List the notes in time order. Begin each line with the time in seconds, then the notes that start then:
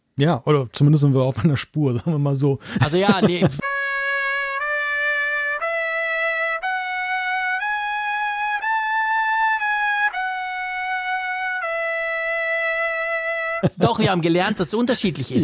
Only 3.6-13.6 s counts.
3.61 C#5
4.60 D5
5.60 E5
6.61 F#5
7.60 G#5
8.60 A5
9.59 G#5
10.13 F#5
11.61 E5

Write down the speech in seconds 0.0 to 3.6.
Ja, oder zumindest sind wir auf einer Spur, sagen wir mal so. Also ja, nee,